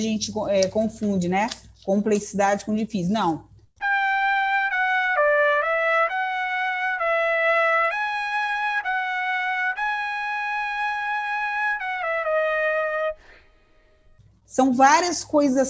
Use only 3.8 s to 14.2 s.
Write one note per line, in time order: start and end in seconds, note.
3.80 4.70 G5
4.70 5.16 F#5
5.16 5.62 D5
5.62 6.08 E5
6.09 6.99 F#5
6.99 7.90 E5
7.90 8.82 G#5
8.84 9.75 F#5
9.76 11.80 G#5
11.80 12.02 F#5
12.02 12.24 E5
12.24 13.16 D#5